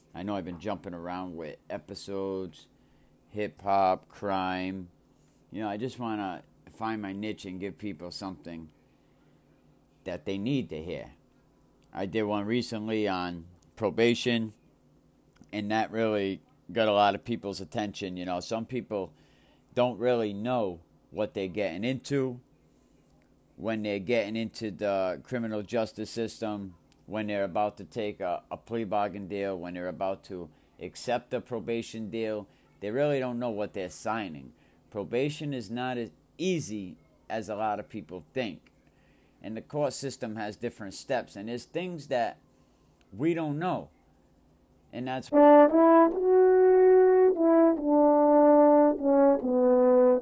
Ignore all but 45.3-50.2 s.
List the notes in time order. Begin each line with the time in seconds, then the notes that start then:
45.32 D4
45.69 E4
46.14 F#4
47.35 E4
47.77 D4
48.98 C#4
49.42 B3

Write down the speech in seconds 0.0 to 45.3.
I know i've been jumping around with episodes hip hop crime. You know i just want to find my niche and give people something that they need to hear. I did one recently on probation and that really got a lot of people's attention. You know, some people don't really know what they're getting into when they're getting into the criminal justice system, when they're about to take a, a plea bargain deal, when they're about to accept a probation deal. They really don't know what they're signing. Probation is not as easy as a lot of people think. And the court system has different steps, and there's things that we don't know. And that's